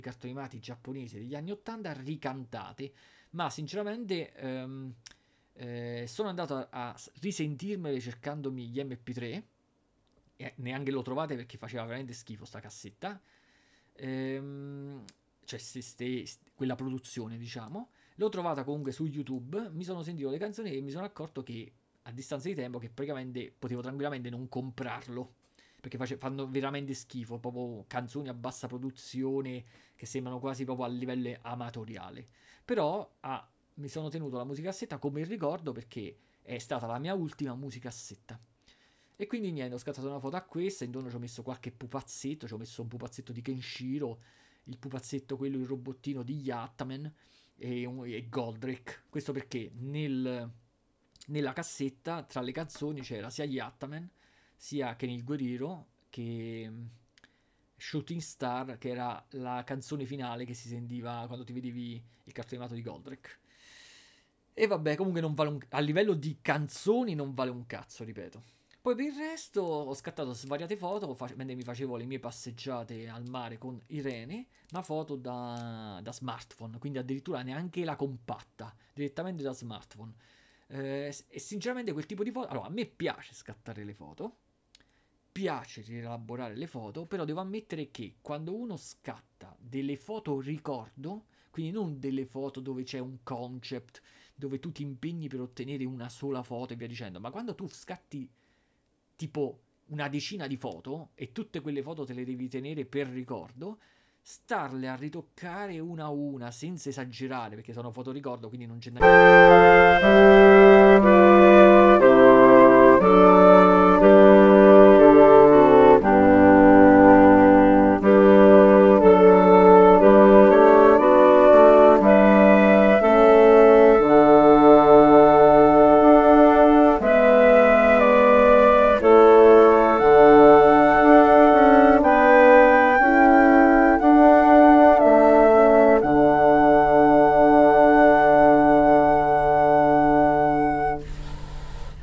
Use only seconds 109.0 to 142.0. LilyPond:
<<
  \new Staff \with { instrumentName = "flute" } { \time 4/4 \tempo 4 = 60 g''8 f''8 e''4 d''4 c''4 | d''4 b'4 a'4 g'4~ | g'4 b'4 a'4 b'8 cis''8 | d''4 e''2 fis''4~ |
fis''2 e''4 d''4 | cis''4 fis''2 g''4~ | g''4 fis''4 e''4 fis''4~ | fis''1 | }
  \new Staff \with { instrumentName = "clarinet" } { \time 4/4 c''2 b'4 g'4 | a'4 g'4. fis'8 d'4~ | d'4 g'4 a'4 g'4 | fis'4 b'4 a'2~ |
a'2 b'2 | a'2. b'4 | a'1~ | a'1 | }
  \new Staff \with { instrumentName = "horn" } { \time 4/4 a'4 g'4 f'4 e'4 | d'2~ d'8 c'8 b4~ | b4 d'2.~ | d'2 cis'4 d'4~ |
d'2 b2 | e'4 d'2. | e'4 d'4. cis'8 d'4~ | d'1 | }
  \new Staff \with { instrumentName = "bassoon" } { \time 4/4 f4 g2 c4 | fis4 g4 d4 g,4~ | g,4 g4 fis4 g8 a8 | b8 a8 g4 a4 d4~ |
d4 d'4 gis2 | a4 d4 d'8 cis'8 b4 | cis'4 d'4 a4 d4~ | d1 | }
>>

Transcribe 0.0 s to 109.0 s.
cartoni animati giapponesi degli anni 80 ricantate. Ma sinceramente ehm, eh, sono andato a, a risentirmele cercandomi gli MP3 e neanche lo trovate perché faceva veramente schifo sta cassetta. Ehm, cioè ste, ste, quella produzione, diciamo. L'ho trovata comunque su YouTube, mi sono sentito le canzoni e mi sono accorto che a distanza di tempo che praticamente potevo tranquillamente non comprarlo perché face, fanno veramente schifo, proprio canzoni a bassa produzione che sembrano quasi proprio a livello amatoriale. Però ah, mi sono tenuto la musicassetta come ricordo perché è stata la mia ultima musicassetta. E quindi niente, ho scattato una foto a questa, intorno ci ho messo qualche pupazzetto, ci ho messo un pupazzetto di Kenshiro, il pupazzetto, quello, il robottino di Yattaman e, e Goldrake. Questo perché nel, nella cassetta tra le canzoni c'era sia Yattaman, sia Ken il guerriero, che mm, Shooting Star, che era la canzone finale che si sentiva quando ti vedevi il cartone animato di Goldrake. E vabbè, comunque non vale un... a livello di canzoni non vale un cazzo, ripeto. Poi per il resto ho scattato svariate foto mentre mi facevo le mie passeggiate al mare con Irene, ma foto da, da smartphone, quindi addirittura neanche la compatta, direttamente da smartphone. Eh, e sinceramente quel tipo di foto... Allora, a me piace scattare le foto, piace rielaborare le foto, però devo ammettere che quando uno scatta delle foto ricordo, quindi non delle foto dove c'è un concept, dove tu ti impegni per ottenere una sola foto e via dicendo, ma quando tu scatti tipo una decina di foto e tutte quelle foto te le devi tenere per ricordo, starle a ritoccare una a una senza esagerare perché sono foto ricordo quindi non c'entra